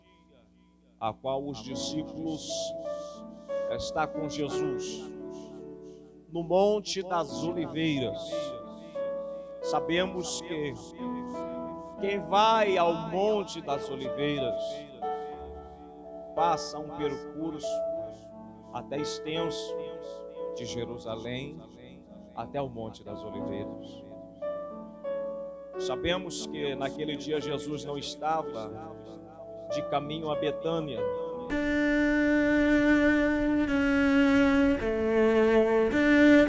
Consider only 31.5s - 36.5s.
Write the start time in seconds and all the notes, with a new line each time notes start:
31.50 D4
33.67 C#4
34.80 A3
35.91 D4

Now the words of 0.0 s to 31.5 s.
a qual os discípulos está com Jesus no Monte das Oliveiras. Sabemos que quem vai ao Monte das Oliveiras passa um percurso até extenso de Jerusalém até o Monte das Oliveiras. Sabemos que naquele dia Jesus não estava de caminho a Betânia,